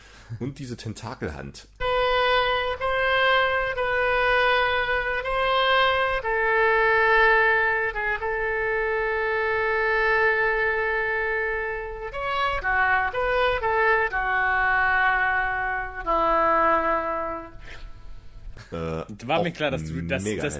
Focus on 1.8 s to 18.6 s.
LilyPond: \new Staff \with { instrumentName = "oboe" } { \time 4/4 \tempo 4 = 122 b'2 c''2 | b'2. c''4~ | c''4 a'2.~ | a'8 gis'8 a'2.~ |
a'1~ | a'4 cis''4 fis'4 b'4 | a'4 fis'2.~ | fis'4 e'2. | }